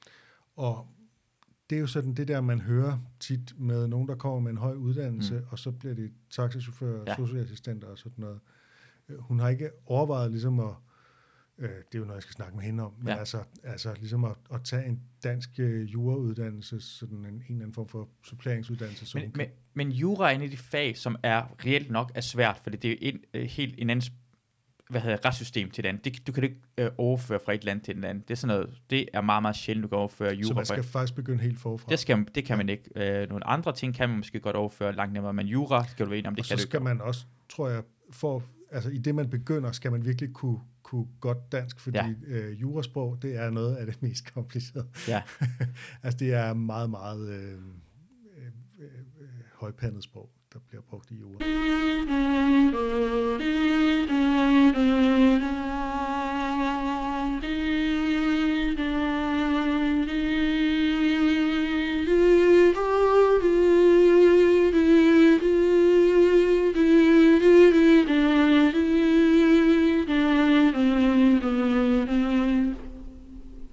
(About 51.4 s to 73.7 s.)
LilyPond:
\new Staff \with { instrumentName = "viola" } { \time 4/4 \tempo 4 = 90 dis'4 cis'4 ais4 dis'4 | cis'4 c'4 cis'2~ | cis'4 dis'2 d'4~ | d'4 dis'2. |
f'4 g'4 f'2 | e'4 f'2 e'4 | f'8 e'8 d'4 e'2 | d'4 c'4 b4 c'4 | }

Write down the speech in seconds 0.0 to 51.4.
Og det er jo sådan det der, man hører tit med nogen, der kommer med en høj uddannelse, Mm. og så bliver det taxichauffør, Ja. ja. socialassistenter og sådan noget. Øh, Hun har ikke overvejet ligesom at, øh, det er jo noget, jeg skal snakke med hende om, men Ja. altså, altså ligesom at, at tage en dansk øh, jurauddannelse, sådan en, en eller anden form for suppleringsuddannelse. Så Men, hun men, kan, men jura er en af de fag, som er reelt nok er svært, fordi det er en, øh, helt en anden hvad hedder, retssystem til et andet. Det, du kan ikke øh, overføre fra et land til et andet. Det er sådan noget, det er meget, meget sjældent, du kan overføre jura så man skal faktisk begynde helt forfra. Det, skal, det kan man ikke. Øh, nogle andre ting kan man måske godt overføre langt nemmere, men jura skal du være enig om, det og kan så du skal ikke. man også, tror jeg, for, altså i det man begynder, skal man virkelig kunne, kunne godt dansk, fordi Ja. øh, jurasprog, det er noget af det mest komplicerede. Ja, altså det er meget, meget øh, øh, øh, højpandet sprog, der bliver brugt i jura.